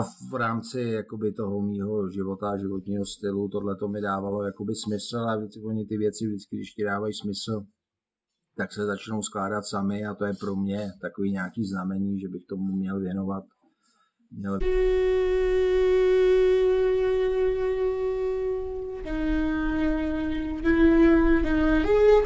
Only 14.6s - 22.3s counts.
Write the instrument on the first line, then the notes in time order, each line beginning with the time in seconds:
viola
14.60 F#4
19.03 D#4
20.63 E4
21.44 D#4
21.84 G#4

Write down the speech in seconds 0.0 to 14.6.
v rámci jakoby toho mýho života a životního stylu tohle to mi dávalo jakoby smysl a oni ty věci vždycky, když ti dávají smysl, tak se začnou skládat sami a to je pro mě takový nějaký znamení, že bych tomu měl věnovat, měl